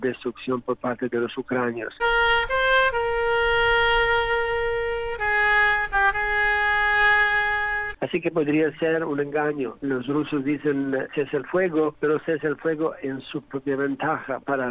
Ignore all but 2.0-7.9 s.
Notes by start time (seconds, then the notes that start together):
2.00 A#4
2.49 C5
2.92 A#4
5.19 G#4
5.92 G4
6.12 G#4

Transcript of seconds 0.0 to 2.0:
destrucción por parte de los ucranios.